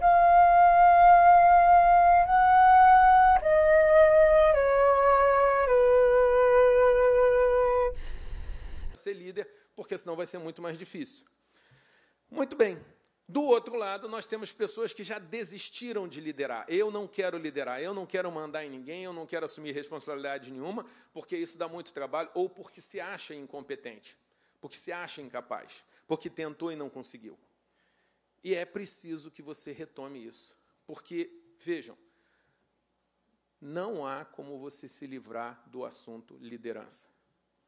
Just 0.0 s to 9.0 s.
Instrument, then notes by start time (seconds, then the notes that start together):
flute
0.00 F5
2.25 F#5
3.41 D#5
4.53 C#5
5.67 B4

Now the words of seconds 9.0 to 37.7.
ser líder, porque senão vai ser muito mais difícil. Muito bem. Do outro lado, nós temos pessoas que já desistiram de liderar. Eu não quero liderar, eu não quero mandar em ninguém, eu não quero assumir responsabilidade nenhuma, porque isso dá muito trabalho, ou porque se acha incompetente. porque se acha incapaz, porque tentou e não conseguiu. E é preciso que você retome isso, porque, vejam, não há como você se livrar do assunto liderança.